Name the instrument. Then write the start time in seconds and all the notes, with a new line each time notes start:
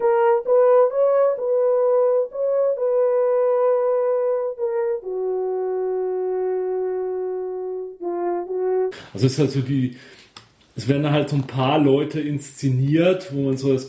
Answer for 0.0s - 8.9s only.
horn
0.00 A#4
0.45 B4
0.90 C#5
1.38 B4
2.31 C#5
2.76 B4
4.57 A#4
5.03 F#4
8.00 F4
8.46 F#4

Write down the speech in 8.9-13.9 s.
also es ist halt so die, es werden halt so ein paar Leute inszeniert, wo man so das